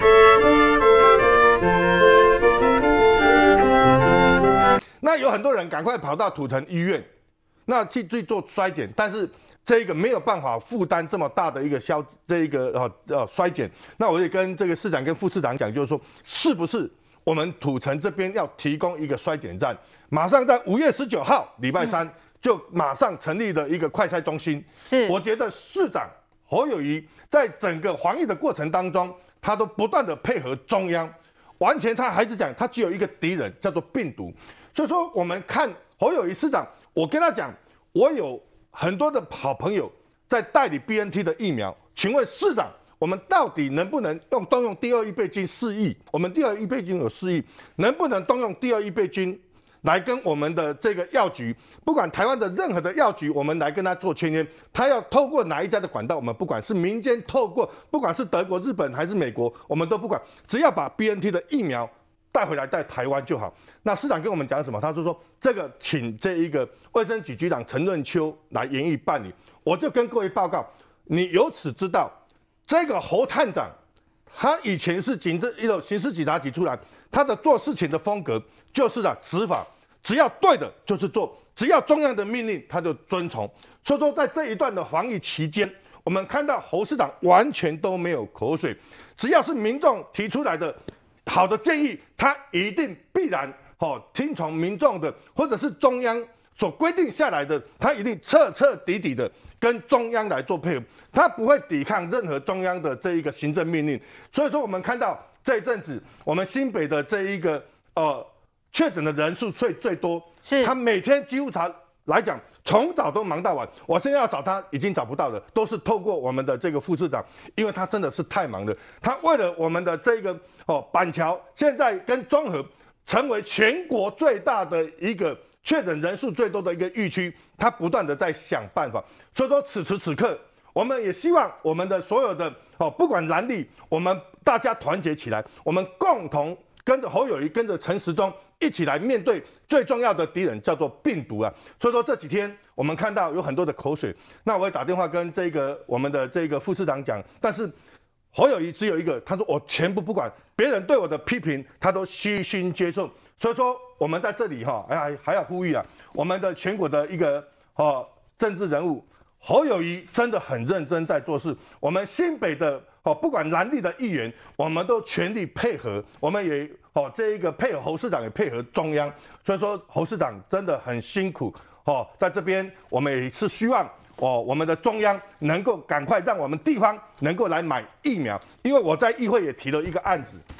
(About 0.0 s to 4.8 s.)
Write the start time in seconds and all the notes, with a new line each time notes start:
0.00 A3 A4 C#5 E5
0.39 D4 D5 F5
0.79 A3 C5 E5
1.02 G4
1.17 A#3 F4 D5
1.41 A#4
1.60 F3 A4 C5
1.80 A#4
1.98 A3 C5
2.41 A#3 A#4 D5
2.60 C4 E5
2.79 D4 A4 F5
2.97 A3
3.17 A#3 D4 G4
3.38 G3
3.58 C4 E5
3.83 C3
3.98 A4 F5
4.04 F3
4.38 G3 G4 E5
4.62 B3